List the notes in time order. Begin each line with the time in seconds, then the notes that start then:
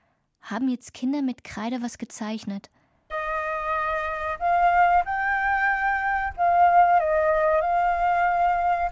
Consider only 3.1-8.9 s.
3.10 D#5
4.39 F5
5.04 G5
6.36 F5
6.99 D#5
7.61 F5